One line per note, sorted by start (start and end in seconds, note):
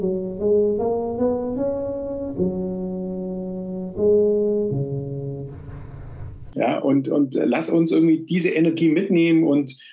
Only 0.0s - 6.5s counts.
0.00 0.39 F#3
0.39 0.78 G#3
0.78 1.18 A#3
1.18 1.56 B3
1.56 2.35 C#4
2.37 3.95 F#3
3.97 4.70 G#3
4.70 5.49 C#3